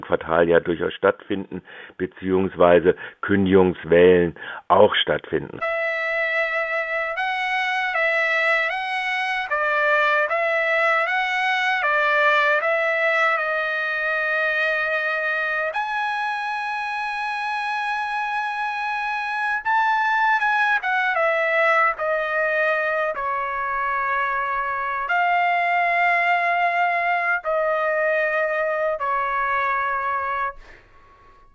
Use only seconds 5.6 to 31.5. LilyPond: \new Staff \with { instrumentName = "trumpet" } { \time 4/4 \tempo 4 = 77 e''2 fis''4 e''4 | fis''4 d''4 e''4 fis''4 | d''4 e''4 dis''2~ | dis''4 gis''2.~ |
gis''2 a''4 gis''8 fis''8 | e''4 dis''4. cis''4.~ | cis''4 f''2. | dis''2 cis''2 | }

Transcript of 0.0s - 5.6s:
Quartal ja durchaus stattfinden, beziehungsweise Kündigungswellen auch stattfinden.